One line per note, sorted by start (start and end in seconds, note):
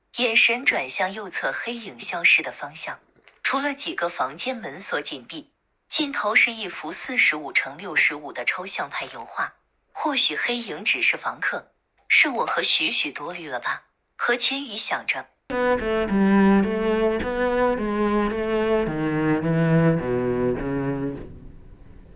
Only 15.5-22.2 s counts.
15.50 15.78 B3
15.80 16.08 A3
16.09 16.63 G3
16.63 17.19 A3
17.22 17.77 B3
17.77 18.31 G#3
18.31 18.86 A3
18.86 19.42 D#3
19.42 19.98 E3
19.99 20.55 B2
20.59 21.15 C#3